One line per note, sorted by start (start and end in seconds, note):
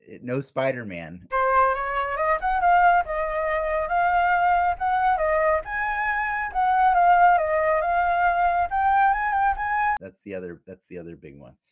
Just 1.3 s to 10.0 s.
1.31 1.74 C5
1.74 2.16 C#5
2.16 2.38 D#5
2.40 2.60 F#5
2.60 3.04 F5
3.05 3.88 D#5
3.88 4.75 F5
4.78 5.17 F#5
5.17 5.60 D#5
5.64 6.51 G#5
6.52 6.94 F#5
6.94 7.38 F5
7.38 7.81 D#5
7.81 8.68 F5
8.70 9.13 G5
9.13 9.32 G#5
9.32 9.54 G5
9.56 9.97 G#5